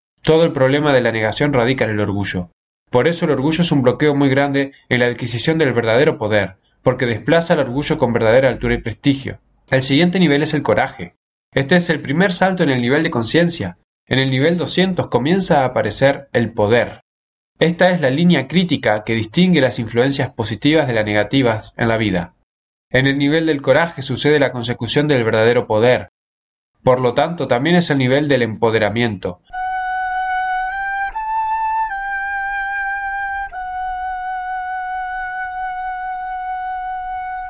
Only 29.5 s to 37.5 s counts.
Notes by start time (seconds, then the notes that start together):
29.50 F#5
30.70 G5
31.13 A5
31.89 G5
33.51 F#5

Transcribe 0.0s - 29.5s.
Todo el problema de la negación radica en el orgullo. Por eso el orgullo es un bloqueo muy grande en la adquisición del verdadero poder, porque desplaza el orgullo con verdadera altura y prestigio. El siguiente nivel es el coraje. Este es el primer salto en el nivel de conciencia. En el nivel 200 comienza a aparecer el poder. Esta es la línea crítica que distingue las influencias positivas de las negativas en la vida. En el nivel del coraje sucede la consecución del verdadero poder. Por lo tanto, también es el nivel del empoderamiento.